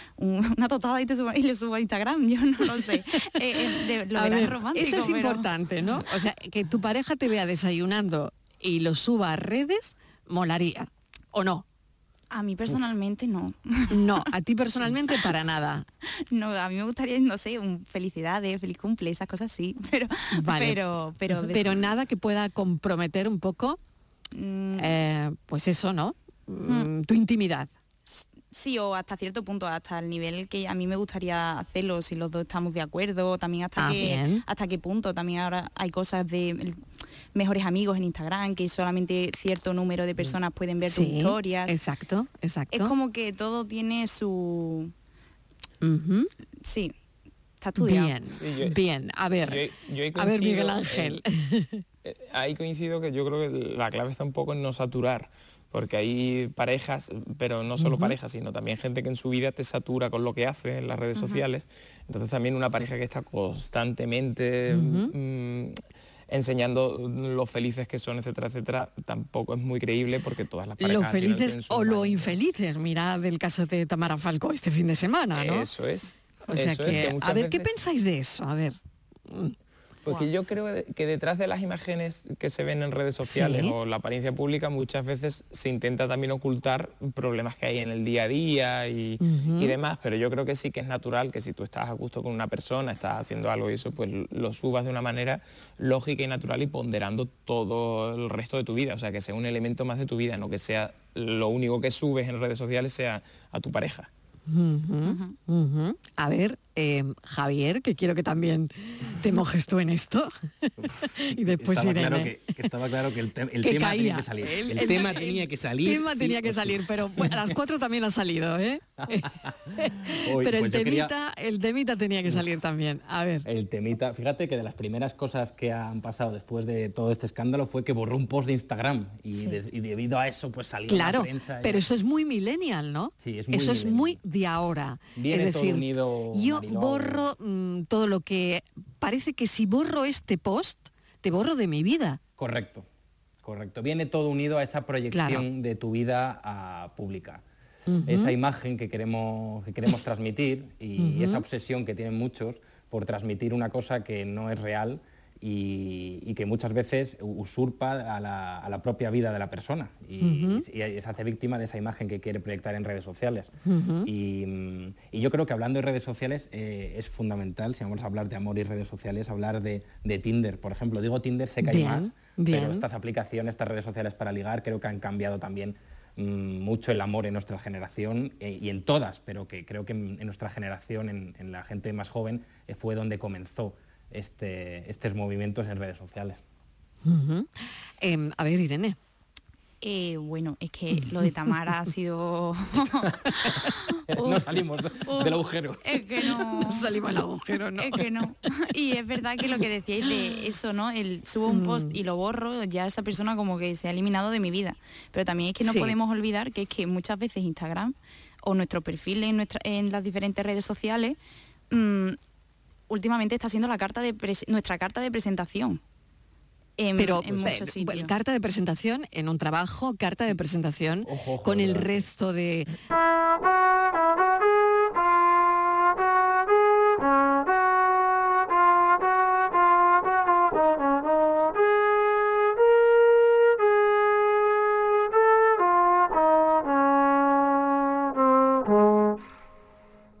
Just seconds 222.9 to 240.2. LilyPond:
\new Staff \with { instrumentName = "trombone" } { \time 4/4 \tempo 4 = 118 e'4 fis'4 e'8 fis'8 gis'4 | f'2 fis'4 gis'4 | cis'4 fis'2 f'4 | fis'4 f'4 fis'8 f'8 dis'8 cis'8 |
dis'4 gis'2 ais'4~ | ais'4 gis'2. | a'4 f'4 dis'4 cis'4~ | cis'2 c'4 gis4 | }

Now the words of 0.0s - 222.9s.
una totada y, te suba, y le suba a Instagram, yo no lo sé. Eh, eh, lo romántico, Eso es importante, ¿no? O sea, que tu pareja te vea desayunando y lo suba a redes, molaría. ¿O no? A mí personalmente no. No, a ti personalmente para nada. No, a mí me gustaría, no sé, un felicidades, feliz cumple, esas cosas sí, pero pero pero pero nada que pueda comprometer un poco mm. eh, pues eso, ¿no? Mm, tu intimidad. Sí, o hasta cierto punto, hasta el nivel que a mí me gustaría hacerlo, si los dos estamos de acuerdo, también hasta, ah, hasta qué punto. También ahora hay cosas de mejores amigos en Instagram, que solamente cierto número de personas pueden ver tus historias. Exacto, exacto. Es como que todo tiene su... Sí, está estudiado. Bien, bien. A ver, a ver Miguel Ángel. Eh, ahí coincido que yo creo que la clave está un poco en no saturar porque hay parejas, pero no solo parejas, sino también gente que en su vida te satura con lo que hace en las redes sociales. Entonces también una pareja que está constantemente mm, enseñando lo felices que son, etcétera, etcétera, tampoco es muy creíble porque todas las parejas... Lo felices o lo infelices, mira del caso de Tamara Falco este fin de semana, ¿no? Eso es. O sea que, a ver, ¿qué pensáis de eso? A ver. Porque yo creo que detrás de las imágenes que se ven en redes sociales o la apariencia pública muchas veces se intenta también ocultar problemas que hay en el día a día y, demás, pero yo creo que sí que es natural que si tú estás a gusto con una persona, estás haciendo algo y eso, pues lo subas de una manera lógica y natural y ponderando todo el resto de tu vida, o sea, que sea un elemento más de tu vida, no que sea lo único que subes en redes sociales sea a tu pareja. A ver, eh, Javier, que quiero que también te mojes tú en esto. y después estaba Claro que, estaba claro que el, tema tenía que salir. El, tema tenía que salir. El tema tenía que salir, pero a las cuatro también ha salido, ¿eh? pero el, pues temita, el temita tenía que salir también. A ver. El temita, fíjate que de las primeras cosas que han pasado después de todo este escándalo fue que borró un post de Instagram y, debido a eso pues salió claro, la prensa. Pero eso es muy millennial, ¿no? Sí, es muy Eso es muy de ahora. Viene es decir, todo unido, yo borro mm, todo lo que... Parece que si borro este post, te borro de mi vida. Correcto, correcto. Viene todo unido a esa proyección de tu vida a pública. Esa imagen que queremos, que queremos transmitir y esa obsesión que tienen muchos por transmitir una cosa que no es real y, que muchas veces usurpa a la, propia vida de la persona y, se hace víctima de esa imagen que quiere proyectar en redes sociales. y, yo creo que hablando de redes sociales eh, es fundamental, si vamos a hablar de amor y redes sociales, hablar de, Tinder, por ejemplo. Digo Tinder, sé que hay más, pero estas aplicaciones, estas redes sociales para ligar creo que han cambiado también mm, mucho el amor en nuestra generación eh, y en todas, pero que creo que en, nuestra generación, en, la gente más joven, eh, fue donde comenzó este, estos movimientos en redes sociales. Em, a ver, Irene. Eh, bueno, es que lo de Tamara ha sido... no salimos del agujero. Es que no... salimos del agujero, ¿no? Es que no. Y es verdad que lo que decíais de eso, ¿no? El subo un post y lo borro, ya esa persona como que se ha eliminado de mi vida. Pero también es que no podemos olvidar que es que muchas veces Instagram o nuestro perfil en, nuestra, en las diferentes redes sociales mm, últimamente está siendo la carta de nuestra carta de presentación. En, Pero en muchos carta de presentación en un trabajo, carta de presentación con el resto de,